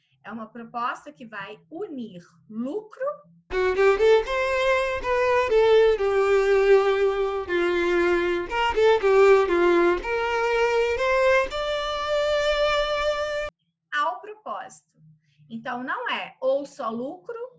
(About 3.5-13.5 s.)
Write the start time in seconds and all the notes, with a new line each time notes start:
3.52 F#4
3.76 G4
3.98 A4
4.25 C5
5.02 B4
5.49 A4
5.98 G4
7.47 F4
8.49 A#4
8.75 A4
9.01 G4
9.48 F4
10.02 A#4
10.97 C5
11.50 D5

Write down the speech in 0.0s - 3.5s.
É uma proposta que vai unir lucro